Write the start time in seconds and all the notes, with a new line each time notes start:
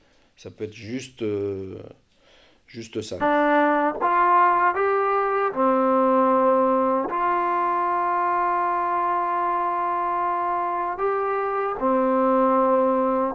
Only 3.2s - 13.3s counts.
3.20 D4
4.01 F4
4.74 G4
5.52 C4
7.09 F4
10.97 G4
11.79 C4